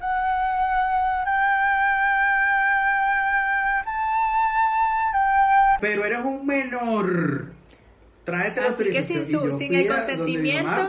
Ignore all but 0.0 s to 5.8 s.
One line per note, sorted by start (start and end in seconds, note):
0.00 1.25 F#5
1.25 3.83 G5
3.85 5.12 A5
5.12 5.77 G5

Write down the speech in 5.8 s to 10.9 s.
Pero eres un menor. Tráete la Así que sin su- sin el mamá consentimiento-